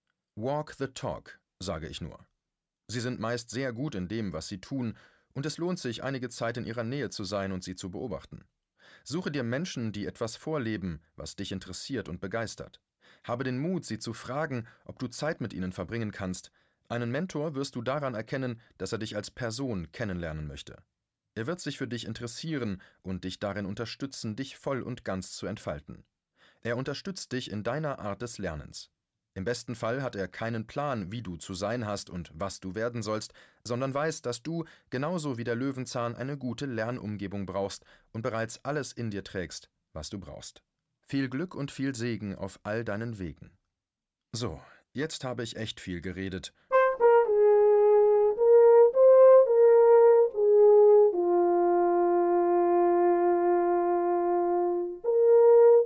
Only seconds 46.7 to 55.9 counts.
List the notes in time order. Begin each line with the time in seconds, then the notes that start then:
46.71 C5
47.00 A#4
47.25 G#4
48.37 A#4
48.93 C5
49.46 A#4
50.33 G#4
51.13 F4
55.04 A#4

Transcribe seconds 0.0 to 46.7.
Walk the talk, sage ich nur. Sie sind meist sehr gut in dem, was sie tun, und es lohnt sich, einige Zeit in ihrer Nähe zu sein und sie zu beobachten. Suche dir Menschen, die etwas vorleben, was dich interessiert und begeistert. Habe den Mut, sie zu fragen, ob du Zeit mit ihnen verbringen kannst. Einen Mentor wirst du daran erkennen, dass er dich als Person kennenlernen möchte. Er wird sich für dich interessieren und dich darin unterstützen, dich voll und ganz zu entfalten. Er unterstützt dich in deiner Art des Lernens. Im besten Fall hat er keinen Plan, wie du zu sein hast und was du werden sollst, sondern weiß, dass du, genauso wie der Löwenzahn, eine gute Lernumgebung brauchst und bereits alles in dir trägst, was du brauchst. Viel Glück und viel Segen auf all deinen Wegen. So, jetzt habe ich echt viel geredet